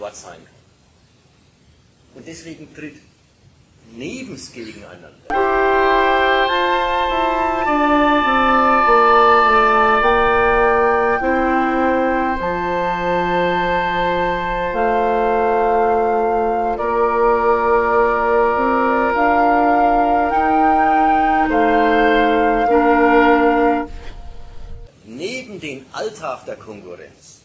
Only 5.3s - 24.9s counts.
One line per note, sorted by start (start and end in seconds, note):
5.30 6.47 E4
5.30 6.49 G4
5.30 7.65 C5
5.30 6.48 G5
6.47 7.06 F4
6.47 11.19 F4
6.47 10.01 A5
7.09 7.67 E4
7.65 8.24 D4
7.65 11.18 D5
8.24 8.83 C4
8.85 9.43 A#3
9.43 10.01 A3
10.01 11.18 A#3
10.01 12.37 G5
11.19 12.38 C4
11.19 12.36 E4
11.19 16.78 C5
12.36 14.72 F3
12.36 20.29 F4
12.36 14.73 A5
14.72 16.78 A3
14.72 16.77 F5
16.77 18.55 A#3
16.77 21.48 A#4
16.77 19.12 D5
18.55 19.14 C4
19.14 20.31 D4
19.14 20.30 F5
20.29 22.65 D#4
20.29 21.47 D#4
20.29 21.47 G5
21.47 22.65 A3
21.47 22.67 C5
21.47 23.86 F5
22.65 23.83 A#3
22.65 23.87 D4
22.65 23.87 A#4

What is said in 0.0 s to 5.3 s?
Wort sein kann. Und deswegen tritt neben das Gegeneinander,